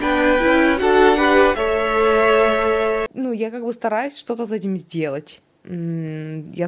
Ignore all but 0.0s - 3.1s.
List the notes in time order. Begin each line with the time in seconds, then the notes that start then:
0.00 B3 D4 B4 G5
0.39 C#4 E4
0.76 D4 F#4 A4 F#5
1.17 G4 B4
1.54 A3 A4 C#5 E5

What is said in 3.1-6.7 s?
ну, я как бы стараюсь что-то с этим сделать. Я